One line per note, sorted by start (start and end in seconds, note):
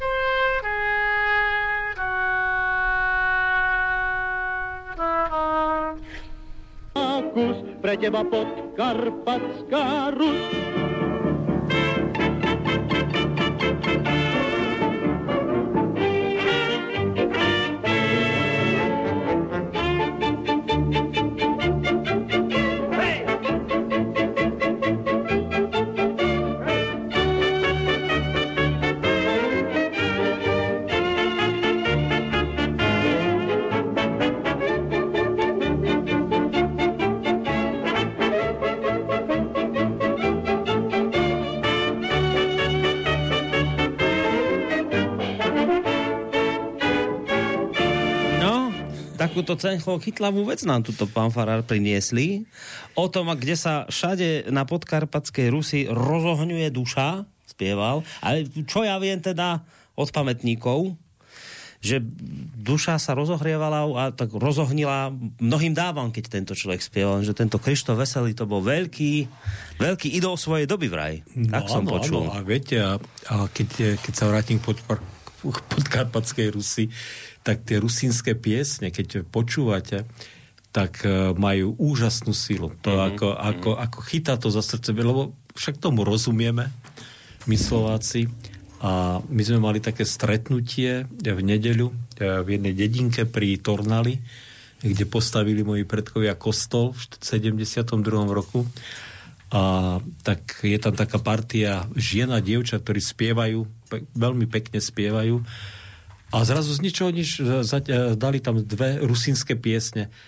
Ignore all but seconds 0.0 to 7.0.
0.00 0.62 C5
0.62 1.95 G#4
1.96 4.96 F#4
4.96 5.29 E4
5.29 5.95 D#4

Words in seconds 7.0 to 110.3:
kus, pre teba podkarpatská Rus. Thank you. Takúto cenchlo chytlavú vec nám tuto pán Farár priniesli. O tom, kde sa všade na podkarpatskej Rusi rozohňuje duša, spieval. Ale čo ja viem teda od pamätníkov, že duša sa rozohrievala a tak rozohnila mnohým dávam, keď tento človek spieval, že tento Krištof Veselý to bol veľký, veľký idol svojej doby vraj. No, tak som no, počul. No, a viete, a, a keď, keď sa vrátim pod, podkarpatskej Rusy, tak tie rusínske piesne, keď počúvate, tak e, majú úžasnú silu. To mm-hmm. ako, ako, ako chytá to za srdce, lebo však tomu rozumieme, my Slováci. A my sme mali také stretnutie v nedeľu e, v jednej dedinke pri Tornali, kde postavili moji predkovia kostol v 72. roku. A tak je tam taká partia žien a dievčat, ktorí spievajú, pe- veľmi pekne spievajú a zrazu z ničoho nič e, e, dali tam dve rusínske piesne,